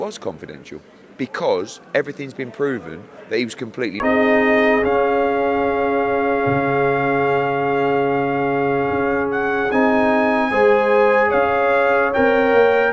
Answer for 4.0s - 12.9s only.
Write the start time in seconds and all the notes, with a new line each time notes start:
4.00 C4 D#4 G#4 D#5
4.82 C#4 F5
6.46 C#3
8.90 C#4
9.31 F#5
9.71 C4 D#4 G#5
10.50 G#3 G#4 C5
11.28 C#4 C#5 F5
12.13 C4 A#4 G5
12.53 A#3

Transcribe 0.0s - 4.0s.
was confidential because everything's been proven that he was completely